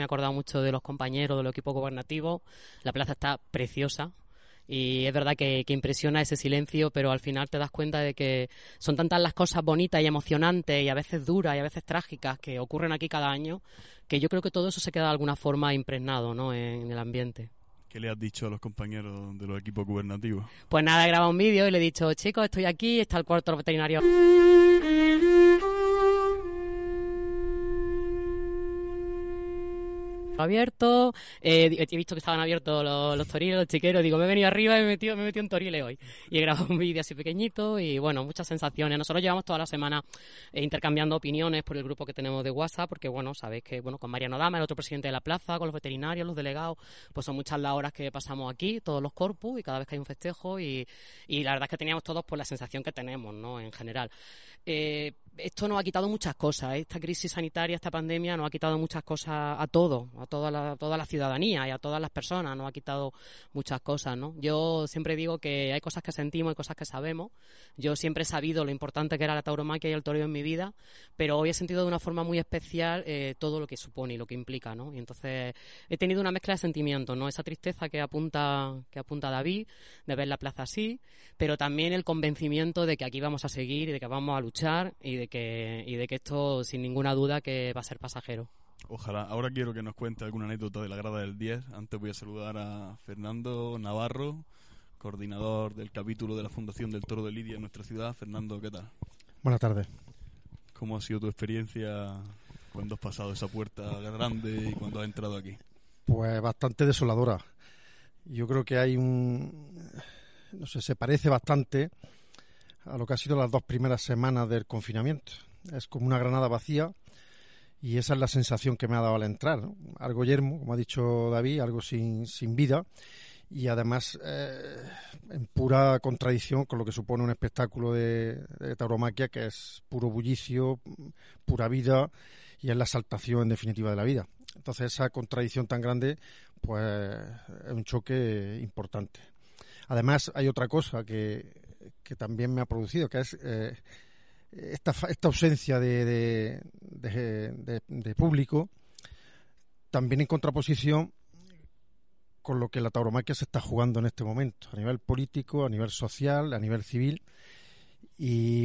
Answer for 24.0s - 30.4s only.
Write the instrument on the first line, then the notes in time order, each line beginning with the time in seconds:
viola
24.00 F4
24.82 D#4
25.19 F4
25.60 G4
26.40 F4